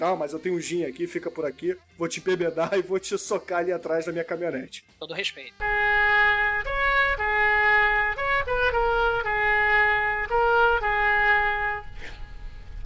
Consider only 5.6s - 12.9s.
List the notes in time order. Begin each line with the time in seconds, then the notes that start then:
5.60 G#4
6.65 C#5
7.17 G#4
8.17 C#5
8.46 B4
8.72 A#4
9.24 G#4
10.30 A#4
10.81 G#4